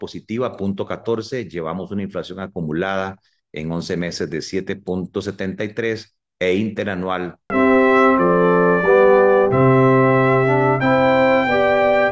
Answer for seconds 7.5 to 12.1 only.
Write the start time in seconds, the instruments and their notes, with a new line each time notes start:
7.50 trombone C4, tuba C4, horn G4, trumpet E5
8.17 tuba F3, horn A4, trumpet D5
8.83 tuba G3, trombone B3, horn G4
9.51 tuba C3, trombone C4, trumpet E5
10.46 trombone D4
10.80 tuba C4, trombone E4, horn C5, trumpet G5
11.46 tuba B3, trombone G4, horn D5